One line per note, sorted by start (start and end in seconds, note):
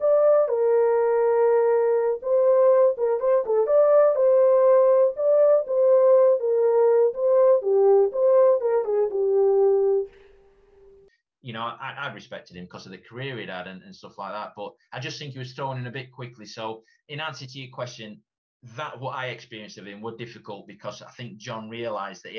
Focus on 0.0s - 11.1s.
0.00 0.48 D5
0.48 2.20 A#4
2.22 2.96 C5
2.97 3.19 A#4
3.19 3.44 C5
3.46 3.66 A4
3.66 4.15 D5
4.15 5.13 C5
5.16 5.65 D5
5.67 6.40 C5
6.40 7.13 A#4
7.14 7.61 C5
7.61 8.11 G4
8.12 8.60 C5
8.60 8.84 A#4
8.84 9.09 G#4
9.10 10.08 G4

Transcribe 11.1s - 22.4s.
you know, I, I respected him because of the career he'd had and, and stuff like that. But I just think he was thrown in a bit quickly. So, in answer to your question, that what I experienced of him were difficult because I think John realised that he